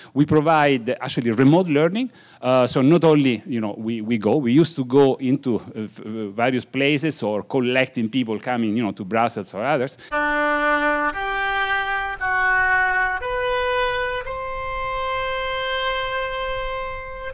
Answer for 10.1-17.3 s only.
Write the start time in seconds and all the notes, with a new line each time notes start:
10.11 D4
11.13 G4
12.19 F#4
13.20 B4
14.25 C5